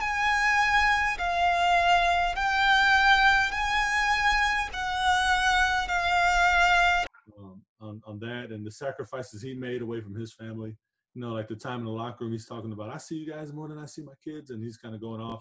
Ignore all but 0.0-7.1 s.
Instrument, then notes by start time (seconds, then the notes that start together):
violin
0.00 G#5
1.18 F5
2.35 G5
3.51 G#5
4.73 F#5
5.88 F5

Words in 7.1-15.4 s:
um, on on that and the sacrifices he made away from his family. You know, like the time in the locker room, he's talking about, I see you guys more than I see my kids, and he's kind of going off.